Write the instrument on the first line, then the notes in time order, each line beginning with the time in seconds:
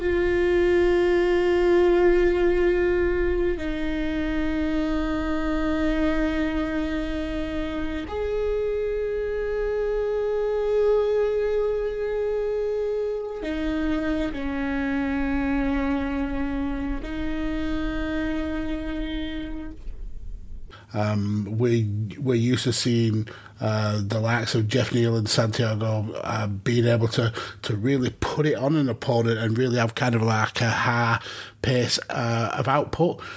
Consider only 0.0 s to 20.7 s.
viola
0.00 F4
3.57 D#4
8.08 G#4
13.42 D#4
14.32 C#4
17.02 D#4